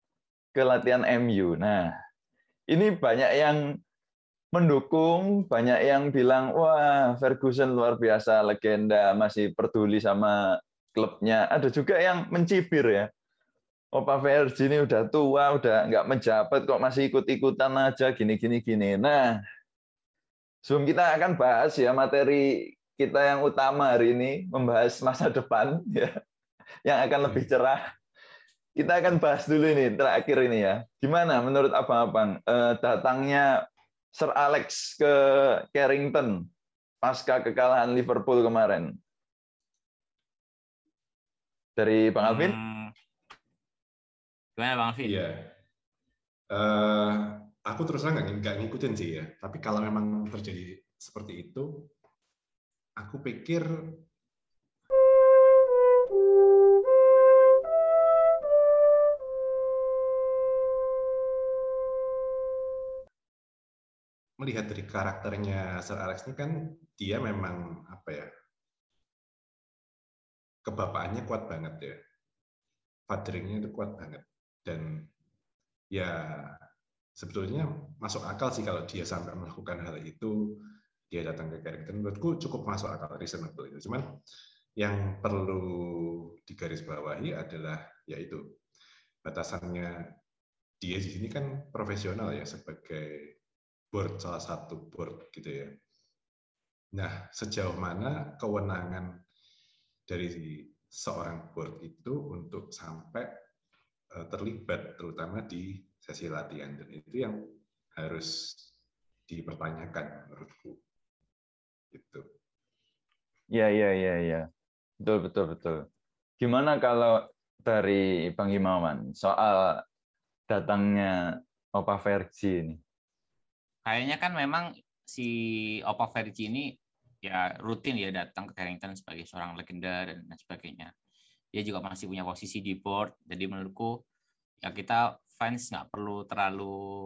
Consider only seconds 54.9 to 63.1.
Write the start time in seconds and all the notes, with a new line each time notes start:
54.90 C5
55.67 B4
56.09 G4
56.83 C5
57.63 E5
58.42 D5
59.19 C5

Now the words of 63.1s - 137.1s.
melihat dari karakternya Sir Alex ini kan dia memang apa ya kebapaannya kuat banget ya fatheringnya itu kuat banget dan ya sebetulnya masuk akal sih kalau dia sampai melakukan hal itu dia datang ke Carrington menurutku cukup masuk akal reasonable itu cuman yang perlu digarisbawahi adalah yaitu batasannya dia di sini kan profesional ya sebagai board salah satu board gitu ya. Nah, sejauh mana kewenangan dari seorang board itu untuk sampai eh, terlibat terutama di sesi latihan dan itu yang harus dipertanyakan menurutku. Gitu. Ya, ya, ya, ya. Betul, betul, betul. Gimana kalau dari Bang Himawan soal datangnya Opa Vergi ini? Kayaknya kan memang si Opa Vergi ini ya rutin ya datang ke Carrington sebagai seorang legenda dan lain sebagainya. Dia juga masih punya posisi di board, jadi menurutku ya kita fans nggak perlu terlalu